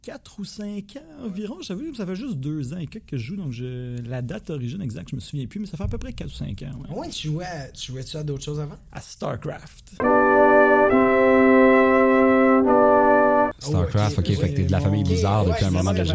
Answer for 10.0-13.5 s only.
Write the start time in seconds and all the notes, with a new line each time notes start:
10.00 B3 D4 G4 D5
10.89 C4 E5
12.63 B3 D4 D5